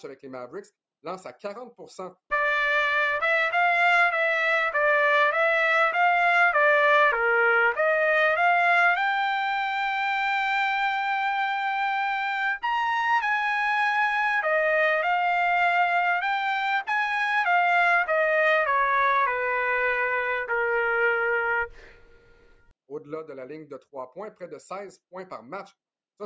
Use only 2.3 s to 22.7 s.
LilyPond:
\new Staff \with { instrumentName = "trumpet" } { \time 4/4 \tempo 4 = 99 d''4. e''8 f''4 e''4 | d''4 e''4 f''4 d''4 | ais'4 dis''4 f''4 g''4~ | g''1~ |
g''4 ais''4 gis''2 | dis''4 f''2 g''4 | gis''4 f''4 dis''4 cis''4 | b'2 ais'2 | }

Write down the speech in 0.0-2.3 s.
avec les Mavericks, lance à 40%